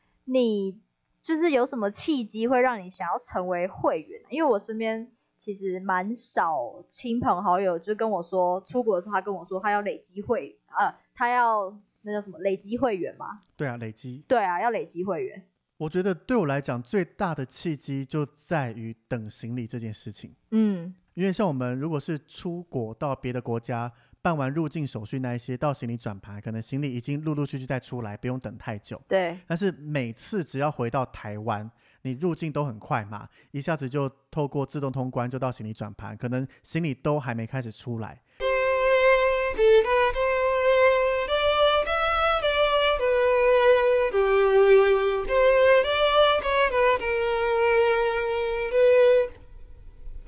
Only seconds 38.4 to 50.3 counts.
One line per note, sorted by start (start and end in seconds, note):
38.40 39.54 C5
39.57 39.84 A4
39.84 40.12 B4
40.14 41.28 C5
41.28 41.85 D5
41.85 42.42 E5
42.42 42.99 D5
42.99 44.11 B4
44.11 45.25 G4
45.28 45.84 C5
45.84 46.41 D5
46.42 46.70 C#5
46.70 46.99 B4
46.99 48.71 A#4
48.71 49.28 B4